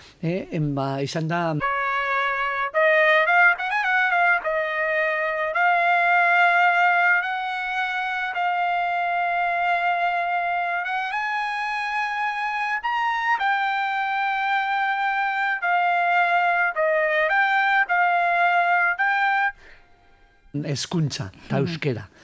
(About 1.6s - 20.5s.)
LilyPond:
\new Staff \with { instrumentName = "trumpet" } { \time 4/4 \tempo 4 = 107 cis''2 dis''4 f''8 fis''16 gis''16 | fis''8 f''8 dis''2 f''4~ | f''2 fis''2 | f''1~ |
f''8 fis''8 gis''2. | ais''4 g''2.~ | g''4 f''2 dis''4 | g''4 f''2 g''4 | }